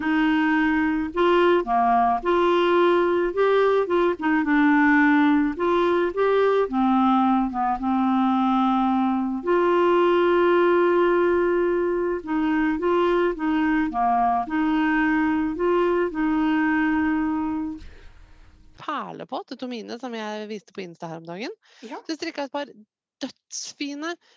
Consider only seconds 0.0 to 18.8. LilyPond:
\new Staff \with { instrumentName = "clarinet" } { \time 4/4 \tempo 4 = 108 dis'2 f'4 ais4 | f'2 g'4 f'8 dis'8 | d'2 f'4 g'4 | c'4. b8 c'2~ |
c'4 f'2.~ | f'2 dis'4 f'4 | dis'4 ais4 dis'2 | f'4 dis'2. | }